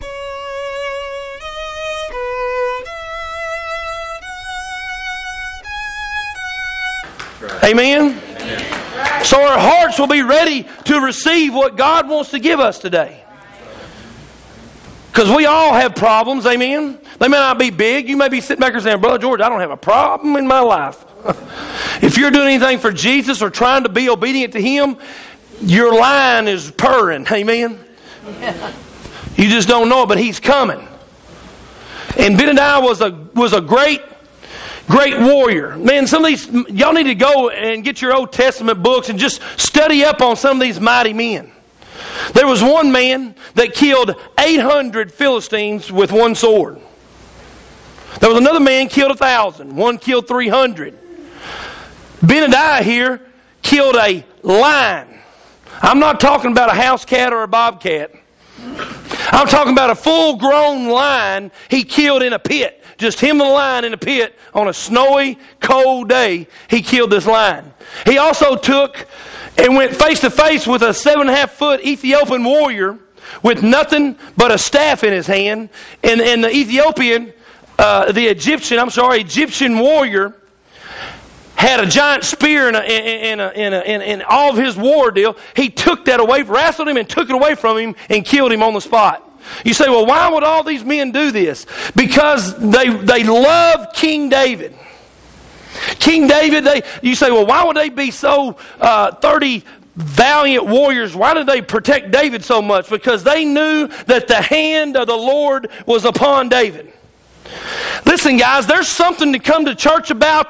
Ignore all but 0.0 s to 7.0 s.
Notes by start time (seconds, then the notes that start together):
0.01 C#5
1.40 D#5
2.11 B4
2.85 E5
4.21 F#5
5.64 G#5
6.34 F#5